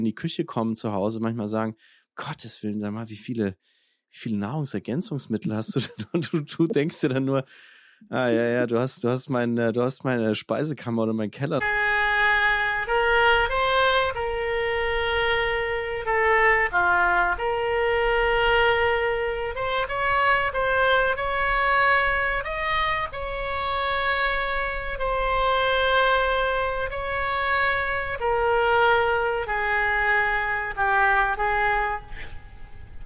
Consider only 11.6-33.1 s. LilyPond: \new Staff \with { instrumentName = "oboe" } { \time 4/4 \tempo 4 = 94 gis'2 ais'4 c''4 | ais'2. a'4 | f'4 ais'2.~ | ais'8 c''8 cis''4 c''4 cis''4~ |
cis''4 dis''4 cis''2~ | cis''4 c''2. | cis''2 ais'2 | gis'2 g'4 gis'4 | }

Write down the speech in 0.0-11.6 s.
die Küche kommen zu Hause, manchmal sagen, Gottes Willen, sag mal, wie viele, wie viele Nahrungsergänzungsmittel hast du? Und du, du denkst dir dann nur, ah ja, ja, du hast, du hast meine, du hast meine Speisekammer oder meinen Keller